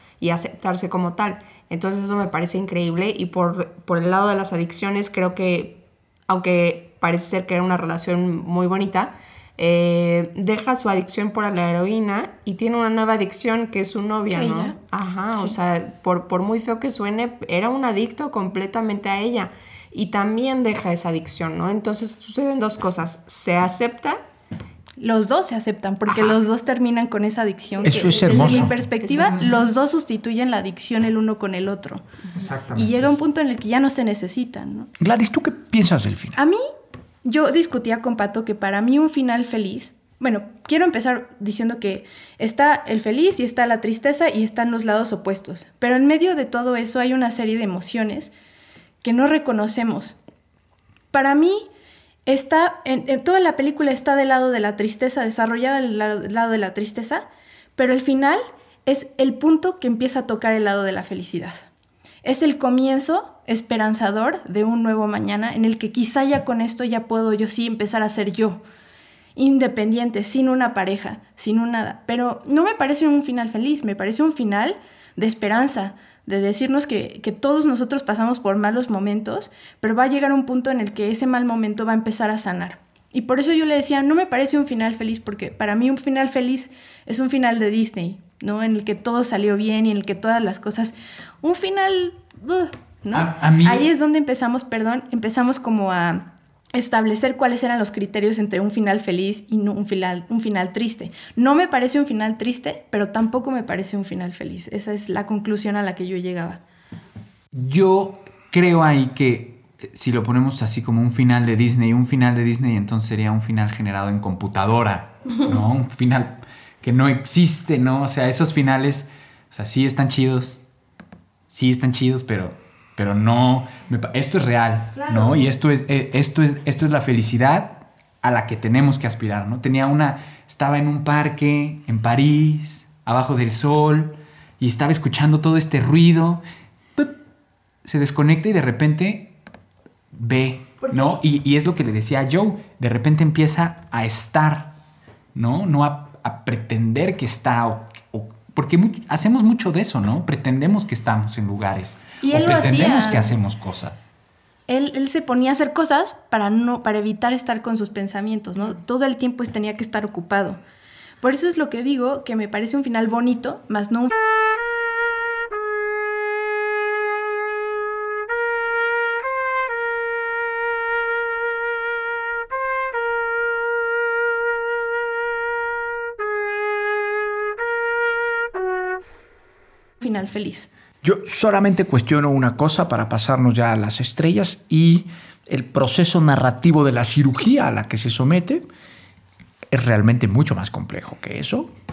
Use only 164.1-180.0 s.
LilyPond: \new Staff \with { instrumentName = "trumpet" } { \time 4/4 \tempo 4 = 129 a'4 ais'2 gis'4~ | gis'1~ | gis'4 ais'2 c''4 | ais'1~ |
ais'2 c''4 ais'4~ | ais'1~ | ais'2 gis'2~ | gis'4 ais'2 fis'4 | }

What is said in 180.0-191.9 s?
final feliz. Yo solamente cuestiono una cosa para pasarnos ya a las estrellas y el proceso narrativo de la cirugía a la que se somete es realmente mucho más complejo que eso.